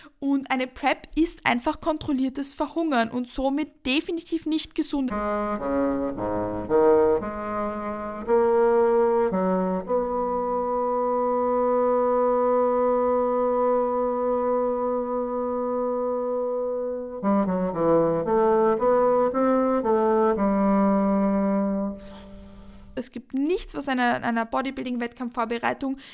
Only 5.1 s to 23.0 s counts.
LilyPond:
\new Staff \with { instrumentName = "bassoon" } { \time 4/4 \tempo 4 = 114 gis4 cis4 gis,4 dis4 | gis2 ais2 | fis4 b2.~ | b1~ |
b1~ | b2. g8 fis8 | e4 a4 b4 c'4 | a4 g2. | }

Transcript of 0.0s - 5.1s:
und eine PrEP ist einfach kontrolliertes Verhungern und somit definitiv nicht gesund.